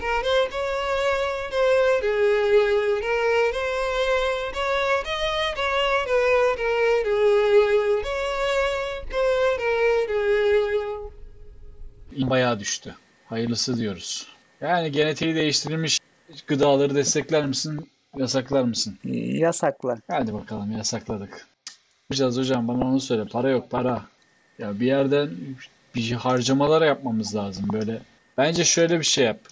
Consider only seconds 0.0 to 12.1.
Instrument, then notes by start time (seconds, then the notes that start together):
violin
0.00 A#4
0.22 C5
0.51 C#5
1.50 C5
2.01 G#4
3.01 A#4
3.51 C5
4.53 C#5
5.04 D#5
5.55 C#5
6.05 B4
6.56 A#4
7.03 G#4
8.03 C#5
9.11 C5
9.58 A#4
10.07 G#4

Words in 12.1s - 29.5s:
bayağı düştü. Hayırlısı diyoruz. Yani genetiği değiştirilmiş gıdaları destekler misin? Yasaklar mısın? E, Yasakla. Hadi bakalım yasakladık. Yapacağız hocam bana onu söyle. Para yok para. Ya bir yerden bir harcamalar yapmamız lazım böyle. Bence şöyle bir şey yap.